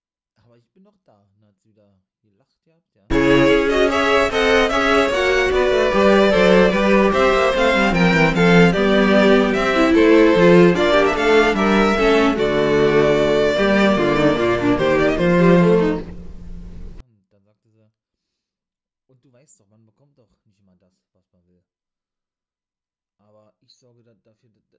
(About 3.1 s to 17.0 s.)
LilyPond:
<<
  \new Staff \with { instrumentName = "violin" } { \time 4/4 \tempo 4 = 149 cis''4. dis''8 e''4 fis''4 | e''4 fis''4 d''2~ | d''2 e''4 f''4 | g''4 f''4 d''2 |
e''4 c''2 d''8. e''16 | f''4 e''2 d''4~ | d''1~ | d''4 c''8 d''16 dis''16 c''2 | }
  \new Staff \with { instrumentName = "violin" } { \time 4/4 gis'2 cis''4 dis''4 | cis''2 b'2 | c''4 b'4 c''2 | ais'4 a'4 g'2~ |
g'4 a'2 f'8 g'8 | a'4 ais'4 a'4 fis'4~ | fis'2 g'4 f'8 dis'8 | f'8 d'8 g'4 f'4. dis'8 | }
  \new Staff \with { instrumentName = "viola" } { \time 4/4 e'4. fis'8 gis'4 a'4 | gis'4 fis'2 g'4 | a'4 g'2 c'4~ | c'2 b2 |
c'8 e'4. f'4 d'4~ | d'2 cis'4 a4~ | a2 ais2~ | ais2~ ais8 g8 a4 | }
  \new Staff \with { instrumentName = "cello" } { \time 4/4 cis4 cis'2 c'4 | cis'4 ais4 b8 a8 g4 | fis4 g4 c'8 ais8 a8 g8 | f8 e8 f4 g2 |
c'4 a4 f4 ais4 | a4 g4 a4 d4~ | d2 g4 d4 | ais,4 dis4 f2 | }
>>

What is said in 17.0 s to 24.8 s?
Und dann sagte sie, und du weißt doch, man bekommt doch nicht immer das, was man will. Aber ich sorge da, dafür,